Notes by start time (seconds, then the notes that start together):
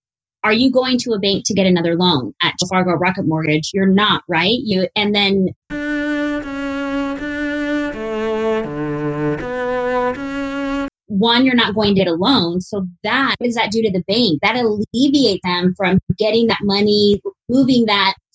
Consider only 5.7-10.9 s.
5.70 D4
6.43 C#4
7.19 D4
7.93 A3
8.64 D3
9.40 B3
10.15 C#4